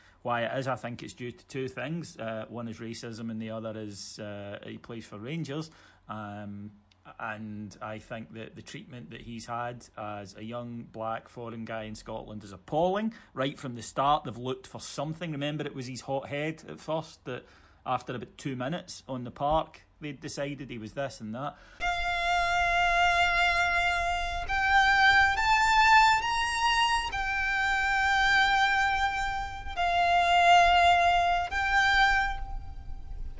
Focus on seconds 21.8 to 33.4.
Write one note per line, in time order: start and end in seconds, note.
21.80 24.45 F5
24.48 25.36 G5
25.36 26.22 A5
26.22 27.10 A#5
27.12 29.75 G5
29.75 31.50 F5
31.50 32.38 G5